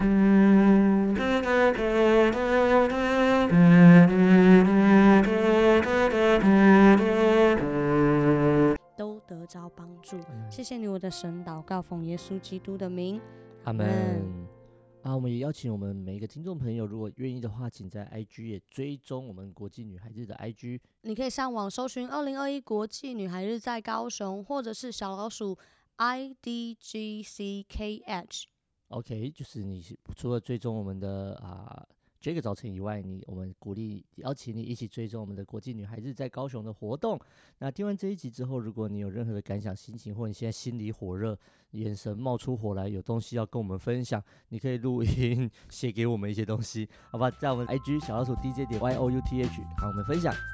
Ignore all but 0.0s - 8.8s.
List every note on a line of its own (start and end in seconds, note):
0.00 1.15 G3
1.18 1.44 C4
1.44 1.73 B3
1.77 2.33 A3
2.33 2.90 B3
2.90 3.48 C4
3.50 4.08 F3
4.08 4.65 F#3
4.65 5.23 G3
5.25 5.83 A3
5.84 6.11 B3
6.11 6.40 A3
6.42 6.98 G3
6.98 7.56 A3
7.59 8.76 D3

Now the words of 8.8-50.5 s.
都得着帮助。谢谢你，我的神，祷告奉耶稣基督的名，阿门。啊，我们也邀请我们每一个听众朋友，如果愿意的话，请在 IG 也追踪我们国际女孩日的 IG。你可以上网搜寻“二零二一国际女孩日在高雄”，或者是小老鼠 IDGCKH。OK，就是你 除了追踪我们的啊。这个早晨以外，你我们鼓励邀请你一起追踪我们的国际女孩日在高雄的活动。那听完这一集之后，如果你有任何的感想、心情，或你现在心里火热、眼神冒出火来，有东西要跟我们分享，你可以录音写给我们一些东西，好吧？在我们 IG 小老鼠 DJ 点 Y O U T H，好，我们分享。